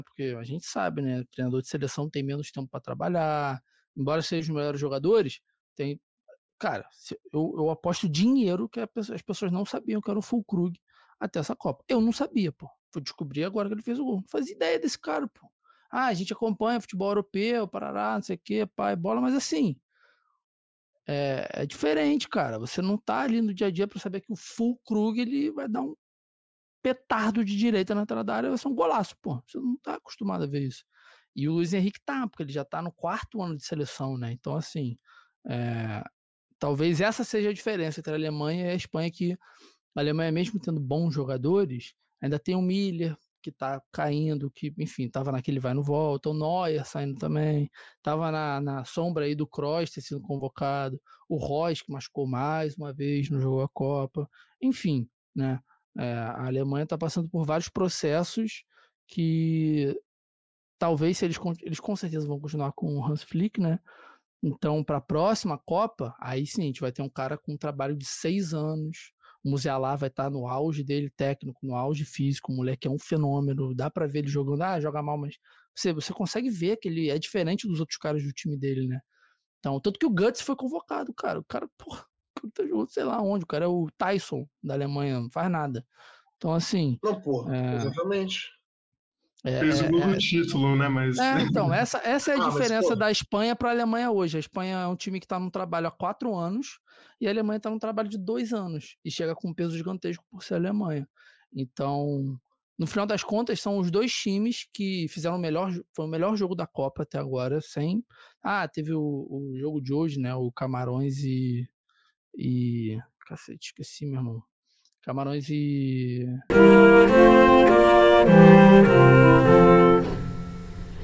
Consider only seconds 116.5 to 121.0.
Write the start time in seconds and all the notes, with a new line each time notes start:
116.50 G3 A#3 E4 A#4
117.08 A3 C4 F4 C5
117.68 A#3 D5
118.24 E3 G3 G4 C5
118.82 C3 C4 F4 A#4
119.17 E4
119.44 F3 F4 A4